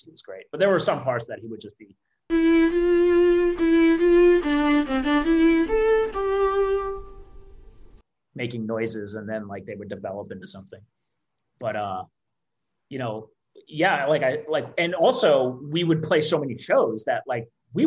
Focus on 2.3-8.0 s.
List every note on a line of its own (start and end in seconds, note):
2.30 2.70 E4
2.70 3.55 F4
3.58 3.98 E4
3.98 4.41 F4
4.43 4.86 D4
4.86 5.04 C4
5.04 5.24 D4
5.24 5.67 E4
5.68 6.10 A4
6.13 6.98 G4